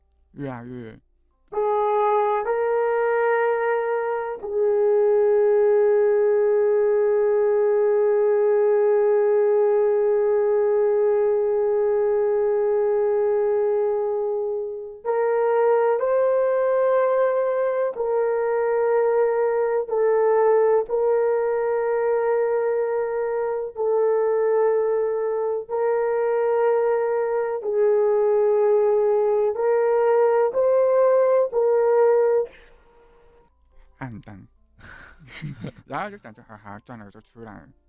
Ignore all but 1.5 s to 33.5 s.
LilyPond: \new Staff \with { instrumentName = "horn" } { \time 4/4 \tempo 4 = 62 gis'4 ais'2 gis'4~ | gis'1~ | gis'1~ | gis'2 ais'4 c''4~ |
c''4 ais'2 a'4 | ais'2. a'4~ | a'4 ais'2 gis'4~ | gis'4 ais'4 c''4 ais'4 | }